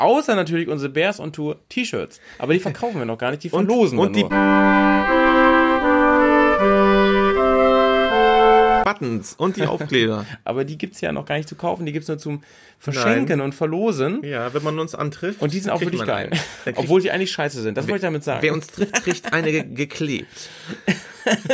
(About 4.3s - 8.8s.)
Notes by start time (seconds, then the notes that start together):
4.30 G3 D4 G4 B4
5.04 C4 E4 C5
5.79 B3 D4 D5
6.20 A4
6.57 G3 G4 B4
7.35 C4 C5 E5
8.09 A3 A4 F#5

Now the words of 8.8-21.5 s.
Buttons und die Aufkleber. Aber die gibt's ja noch gar nicht zu kaufen, die gibt's nur zum Verschenken und Verlosen. ja, wenn man uns antrifft. Und die sind auch wirklich geil. Obwohl die eigentlich scheiße sind. Das wollte ich damit sagen. Wer uns trifft, kriegt eine ge geklebt.